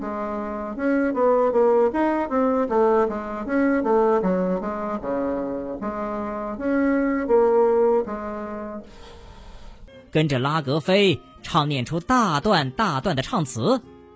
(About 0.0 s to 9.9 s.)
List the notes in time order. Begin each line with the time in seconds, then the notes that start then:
0.00 G#3
0.76 C#4
1.13 B3
1.52 A#3
1.93 D#4
2.29 C4
2.69 A3
3.08 G#3
3.45 C#4
3.83 A3
4.22 F#3
4.60 G#3
5.01 C#3
5.80 G#3
6.57 C#4
7.27 A#3
8.05 G#3